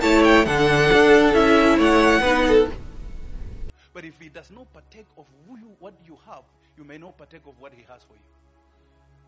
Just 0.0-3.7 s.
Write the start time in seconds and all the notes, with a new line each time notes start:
0.00 A3 E4 C#5 A5
0.24 G5
0.45 D3 D4 A4 F#5
0.92 D4
1.33 C#4 E4 E5
1.76 A3 C#5 F#5
2.20 B3 D#4 B4
2.48 A4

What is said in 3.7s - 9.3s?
But if he does not partake of you, what you have, you may not partake of what he has for you.